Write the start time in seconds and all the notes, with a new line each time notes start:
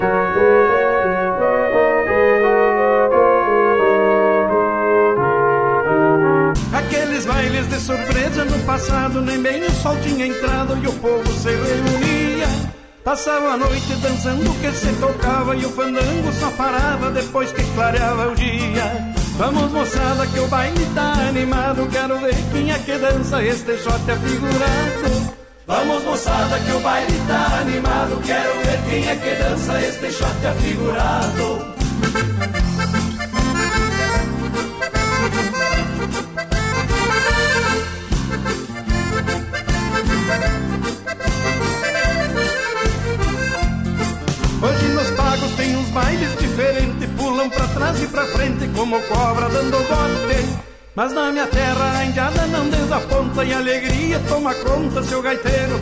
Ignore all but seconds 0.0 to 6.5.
0.00 F#3 F#4 A#4 C#5
0.34 G#3 B4
0.69 A#3 C#5
1.02 F#3
1.37 B3 D#5
1.72 A#3 D#4
2.06 G#3 G#4 B4
2.39 F#4 A#4
2.76 C5
3.10 A#3 F4 C#5
3.45 G#3 A#4
3.77 G3 D#4
4.49 G#3 G#4 C5
5.15 C#3 F4 A#4
5.85 D#3 D#4 G4
6.22 C#4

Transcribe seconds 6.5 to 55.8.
Aqueles bailes de surpresa no passado, nem bem o sol tinha entrado e o povo se reunia. Passava a noite dançando que se tocava e o fandango só parava depois que clareava o dia. Vamos moçada que o baile tá animado, quero ver quem é que dança este shot afigurado. Vamos moçada que o baile tá animado, quero ver quem é que dança este shot afigurado. Hoje nos pagos tem uns bailes diferentes, pulam pra trás e pra frente como cobra dando bote. Mas na minha terra a indiada não desaponta e alegria toma conta se o gaiteiro